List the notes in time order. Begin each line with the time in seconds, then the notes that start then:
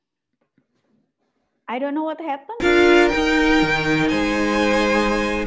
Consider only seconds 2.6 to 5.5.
2.60 D4 F4 A#4 F5
3.08 D#4 G5
3.14 D#4
3.62 D#3
4.08 G#3 C5 G#5